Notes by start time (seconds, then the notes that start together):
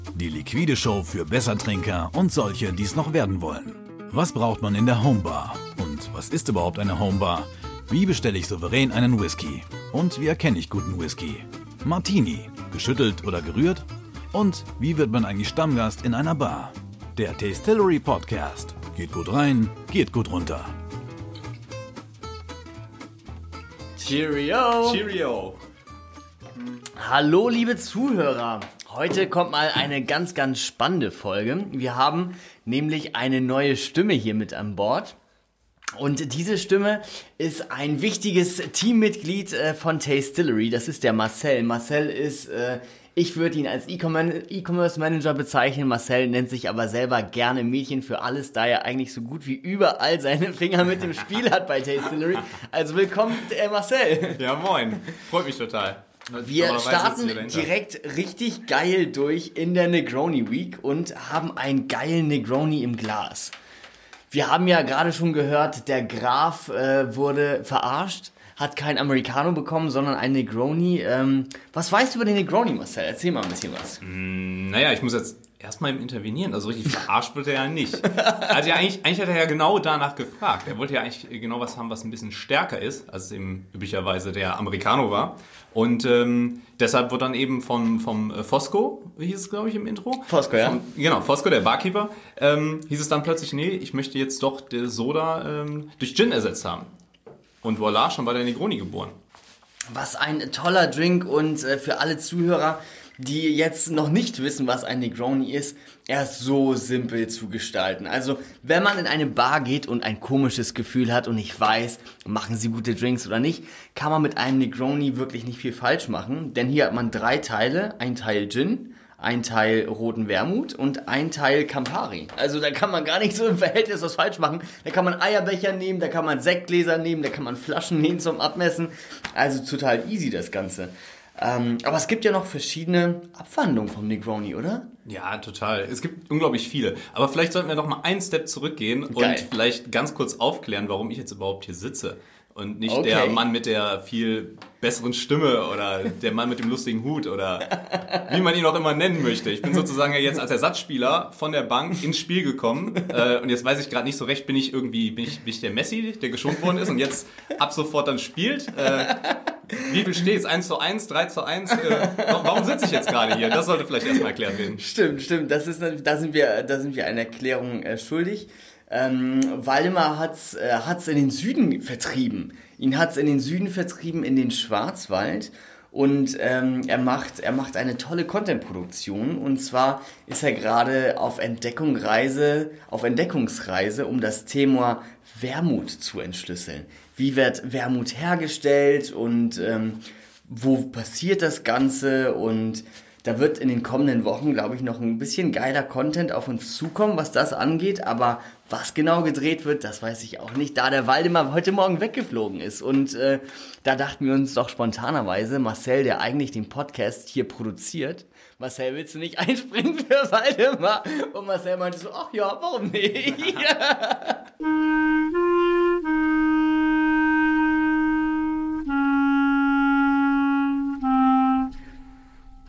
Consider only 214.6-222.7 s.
214.60 D#4
215.30 F4
216.01 D#4
218.85 C#4
220.98 C4